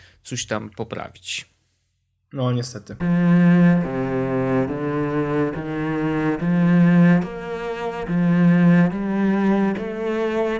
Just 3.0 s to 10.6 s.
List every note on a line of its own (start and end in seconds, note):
3.00 3.83 F3
3.83 4.68 C3
4.68 5.53 D3
5.55 6.39 D#3
6.40 7.22 F3
7.22 8.06 A#3
8.07 8.90 F3
8.90 9.75 G3
9.77 10.60 A3